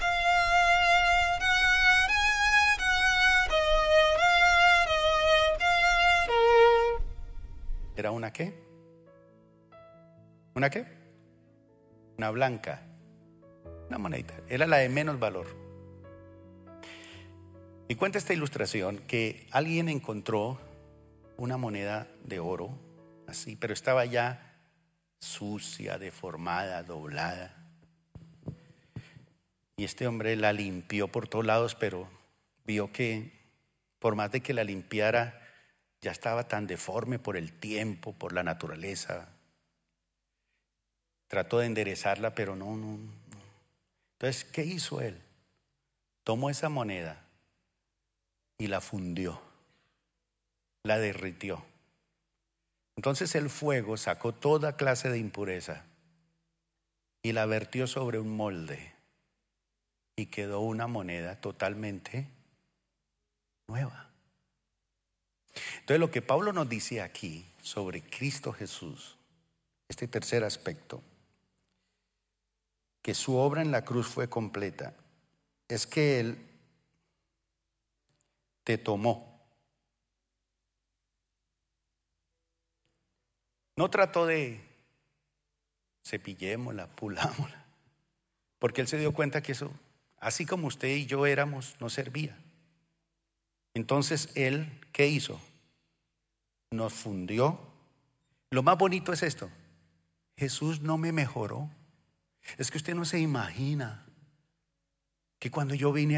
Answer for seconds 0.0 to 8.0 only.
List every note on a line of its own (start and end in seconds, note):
0.00 1.40 F5
1.40 2.08 F#5
2.08 2.78 G#5
2.78 3.48 F#5
3.49 4.17 D#5
4.17 4.86 F5
4.86 5.56 D#5
5.59 6.27 F5
6.27 6.97 A#4